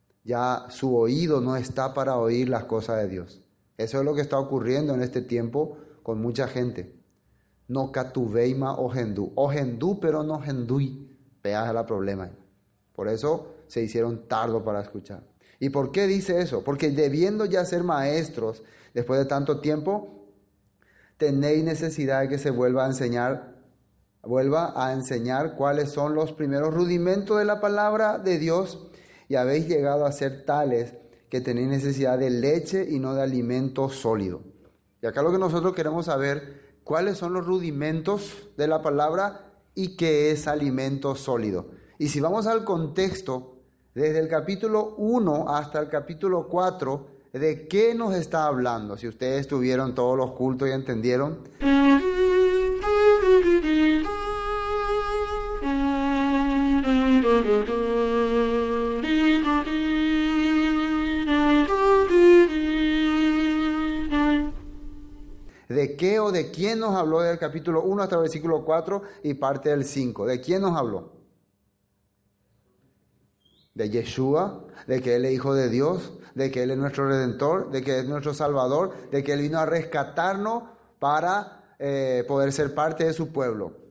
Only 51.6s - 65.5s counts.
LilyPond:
\new Staff \with { instrumentName = "viola" } { \time 4/4 \tempo 4 = 149 cis'4 fis'2 gis'4 | fis'8 f'8 dis'4 gis'2~ | gis'2 cis'2~ | cis'4 c'4 ais8 gis8 ais4~ |
ais2~ ais8 dis'4 d'8 | dis'1 | d'4 g'4 f'4 dis'4~ | dis'2. d'4 | }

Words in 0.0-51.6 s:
Ya su oído no está para oír las cosas de Dios. Eso es lo que está ocurriendo en este tiempo con mucha gente. No catuveima o gendú. O gendú, pero no gendui. Veas el problema. Por eso se hicieron tardo para escuchar. ¿Y por qué dice eso? Porque debiendo ya ser maestros, después de tanto tiempo, tenéis necesidad de que se vuelva a enseñar, vuelva a enseñar cuáles son los primeros rudimentos de la palabra de Dios y habéis llegado a ser tales que tenéis necesidad de leche y no de alimento sólido. Y acá lo que nosotros queremos saber, cuáles son los rudimentos de la palabra y qué es alimento sólido. Y si vamos al contexto, desde el capítulo 1 hasta el capítulo 4, ¿de qué nos está hablando? Si ustedes tuvieron todos los cultos y entendieron,